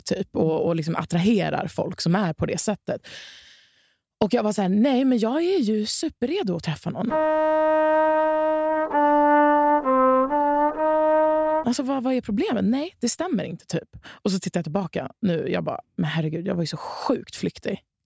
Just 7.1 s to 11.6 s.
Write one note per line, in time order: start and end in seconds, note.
7.10 8.89 D#4
8.91 9.82 D4
9.82 10.28 C4
10.28 10.74 D4
10.74 11.64 D#4